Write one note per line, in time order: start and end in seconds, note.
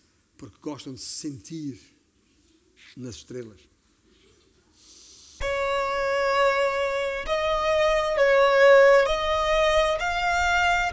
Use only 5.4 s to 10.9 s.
5.41 7.25 C#5
7.26 8.17 D#5
8.17 9.06 C#5
9.06 9.98 D#5
9.99 10.91 F5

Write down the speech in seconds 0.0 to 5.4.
porque gostam de se sentir nas estrelas.